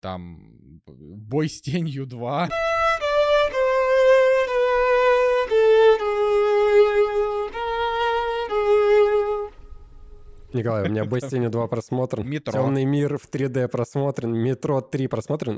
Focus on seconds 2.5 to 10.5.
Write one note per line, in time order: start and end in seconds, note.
2.50 3.00 E5
3.00 3.50 D5
3.52 4.47 C5
4.47 5.47 B4
5.49 5.99 A4
5.99 7.49 G#4
7.52 8.48 A#4
8.48 9.48 G#4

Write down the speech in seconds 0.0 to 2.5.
Там «Бой с тенью 2».